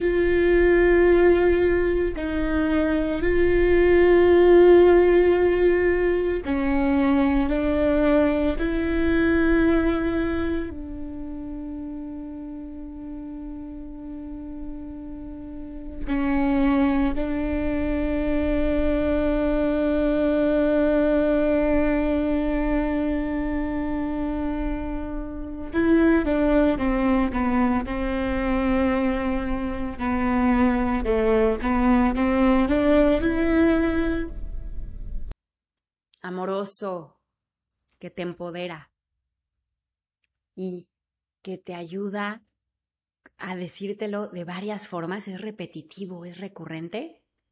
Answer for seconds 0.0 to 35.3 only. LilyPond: \new Staff \with { instrumentName = "viola" } { \time 4/4 \tempo 4 = 56 f'2 dis'4 f'4~ | f'2 cis'4 d'4 | e'2 d'2~ | d'2. cis'4 |
d'1~ | d'1 | e'8 d'8 c'8 b8 c'2 | b4 a8 b8 c'8 d'8 e'4 | }